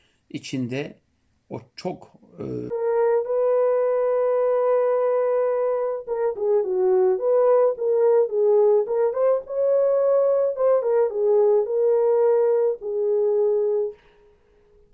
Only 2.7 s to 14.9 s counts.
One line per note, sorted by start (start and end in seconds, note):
2.70 3.25 A#4
3.25 6.05 B4
6.07 6.35 A#4
6.36 6.63 G#4
6.63 7.18 F#4
7.18 7.74 B4
7.77 8.28 A#4
8.28 8.85 G#4
8.87 9.13 A#4
9.13 9.41 C5
9.46 10.56 C#5
10.56 10.82 C5
10.82 11.10 A#4
11.10 11.65 G#4
11.65 12.77 A#4
12.81 13.93 G#4